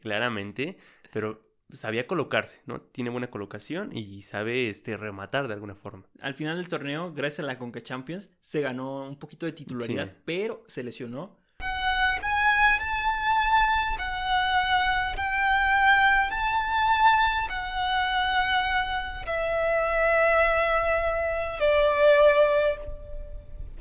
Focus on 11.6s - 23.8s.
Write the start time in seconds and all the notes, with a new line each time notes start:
11.60 F#5
12.22 G#5
12.79 A5
13.98 F#5
15.16 G5
16.30 A5
17.49 F#5
19.26 E5
21.59 D5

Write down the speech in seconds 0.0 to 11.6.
claramente, pero sabía colocarse, ¿no? Tiene buena colocación y sabe este, rematar de alguna forma. Al final del torneo, gracias a la Conca Champions, se ganó un poquito de titularidad, Sí. pero se lesionó